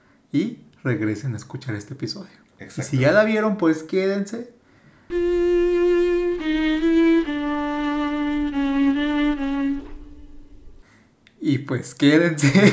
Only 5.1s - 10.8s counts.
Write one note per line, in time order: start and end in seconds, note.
5.10 6.39 F4
6.40 6.81 D#4
6.81 7.24 E4
7.25 8.52 D4
8.52 8.94 C#4
8.94 9.36 D4
9.36 9.79 C#4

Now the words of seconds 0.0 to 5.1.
y regresen a escuchar este episodio. Y si ya la vieron, pues quédense.